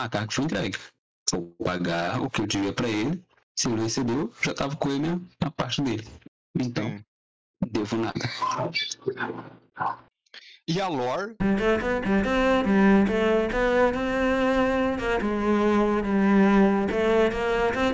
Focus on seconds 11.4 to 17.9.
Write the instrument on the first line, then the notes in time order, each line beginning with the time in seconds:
cello
11.40 G3
11.58 A3
11.81 B3
12.05 G3
12.24 C4
12.64 G3
13.07 A3
13.52 B3
13.94 C4
14.98 A#3
15.21 G#3
16.03 G3
16.91 A3
17.31 A#3
17.74 C4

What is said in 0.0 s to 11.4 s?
a carga foi entregue. Vou pagar o que eu devia pra ele. Se ele recebeu, já tava com ele na parte dele. Então, Sim. devo nada. E a lore